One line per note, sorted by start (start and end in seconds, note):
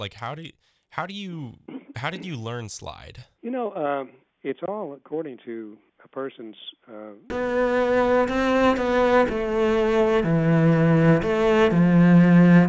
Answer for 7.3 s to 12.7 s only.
7.30 8.28 B3
8.28 8.76 C4
8.76 9.25 B3
9.29 10.23 A3
10.23 11.22 E3
11.22 11.71 A3
11.71 12.68 F3